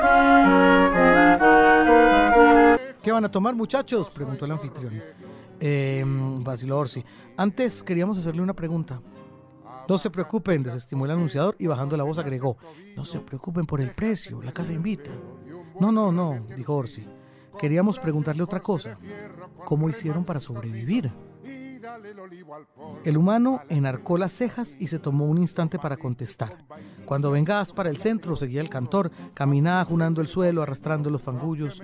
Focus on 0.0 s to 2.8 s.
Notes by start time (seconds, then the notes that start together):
0.00 C#4 F4 F5
0.43 F#3 A#4 C#5
0.91 F3 C4 G#4 D#5
1.12 D4 F5
1.38 D#3 D#4 F#4 F#5
1.84 A#3 B4 F5
2.10 G#3
2.31 A#3 D4 A#4
2.54 G#4